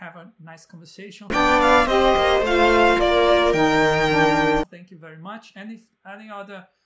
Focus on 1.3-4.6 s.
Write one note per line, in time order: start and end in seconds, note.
1.30 1.86 B3
1.30 1.86 D4
1.30 1.86 D5
1.30 1.60 G5
1.61 1.87 F5
1.86 2.14 C4
1.86 2.42 G4
1.86 2.97 C5
1.86 2.42 D#5
2.16 2.40 A#3
2.40 2.95 A3
2.40 3.53 F4
2.40 3.00 F5
2.98 3.53 A#3
2.98 4.63 A#4
2.98 3.52 D5
3.52 4.63 D#3
3.52 4.09 D#4
3.52 4.63 G5
4.09 4.63 D4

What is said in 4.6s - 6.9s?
Thank you very much. And if any other